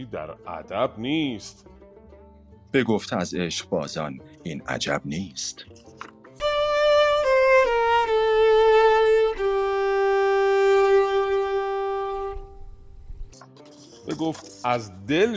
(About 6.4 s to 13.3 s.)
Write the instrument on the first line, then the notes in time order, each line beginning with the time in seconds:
violin
6.40 D5
7.23 C5
7.65 A#4
8.06 A4
9.37 G4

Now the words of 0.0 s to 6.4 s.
در ادب نیست. بگفت از عشق بازان این عجب نیست.